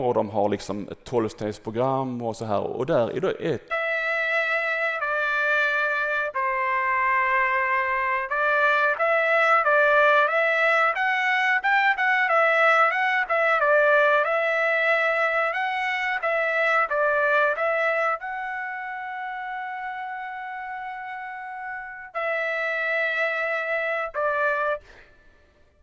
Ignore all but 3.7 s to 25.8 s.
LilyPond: \new Staff \with { instrumentName = "trumpet" } { \time 4/4 \tempo 4 = 91 e''2 d''2 | c''2. d''4 | e''4 d''4 e''4 fis''4 | g''8 fis''8 e''4 fis''8 e''8 d''4 |
e''2 fis''4 e''4 | d''4 e''4 fis''2~ | fis''1 | e''2. d''4 | }